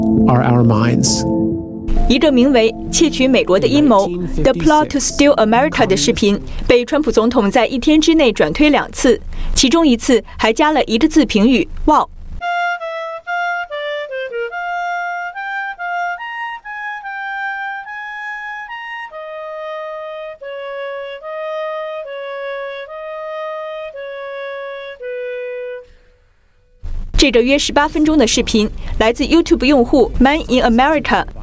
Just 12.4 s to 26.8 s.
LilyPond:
\new Staff \with { instrumentName = "clarinet" } { \time 4/4 \tempo 4 = 143 f''4 e''4 f''4 d''4 | c''8 ais'8 f''2 g''4 | f''4 ais''4 gis''4 g''4~ | g''4 gis''2 ais''4 |
dis''2. cis''4~ | cis''4 dis''2 cis''4~ | cis''4 dis''2~ dis''8 cis''8~ | cis''2 b'2 | }